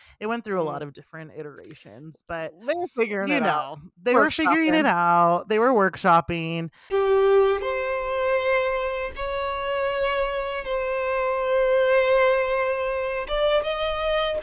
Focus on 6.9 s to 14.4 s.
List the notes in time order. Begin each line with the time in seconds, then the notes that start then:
6.90 G4
7.61 C5
9.16 C#5
10.64 C5
13.28 D5
13.63 D#5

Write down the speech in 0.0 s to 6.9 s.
It went through a lot of different iterations, but They were figuring you it know, out. they were figuring it out. They were workshopping,